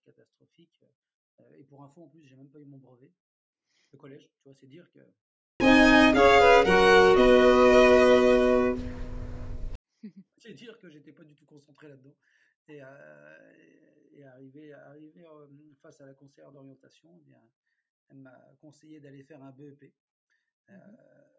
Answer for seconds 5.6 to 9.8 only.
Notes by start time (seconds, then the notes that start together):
5.60 C4 D#4 D#5 G#5
6.13 C#4 G#4 C#5 F5
6.40 B4
6.64 F#3 F#4 A#4 F#5
7.15 B3 B4 D#5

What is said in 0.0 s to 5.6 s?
catastrophiques, et pour info en plus, j'ai même pas eu mon brevet. Le collège, tu vois, c'est dire que